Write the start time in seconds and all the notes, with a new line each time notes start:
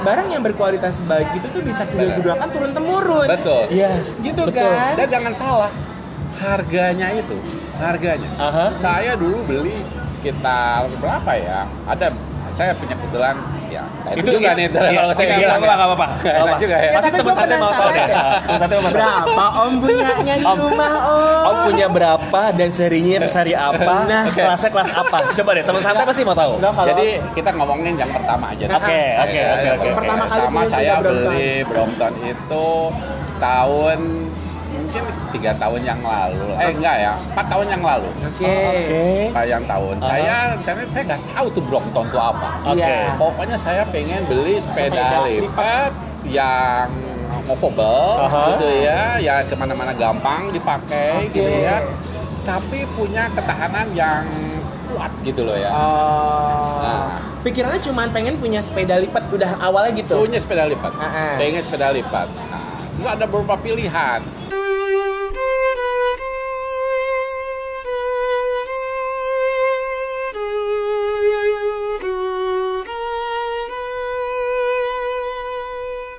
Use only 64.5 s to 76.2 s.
64.50 G4
65.34 C5
65.75 B4
66.18 C5
67.84 B4
68.66 C5
70.33 G#4
72.02 F#4
72.86 A#4
73.68 B4